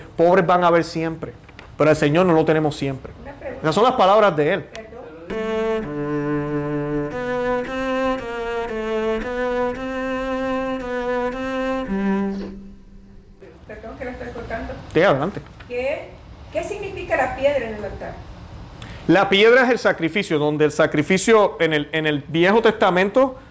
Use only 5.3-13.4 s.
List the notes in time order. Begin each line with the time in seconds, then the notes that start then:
5.30 A3
5.84 D3
7.11 B3
7.67 C4
8.19 A#3
8.69 A3
9.22 B3
9.75 C4
10.80 B3
11.32 C4
11.87 G3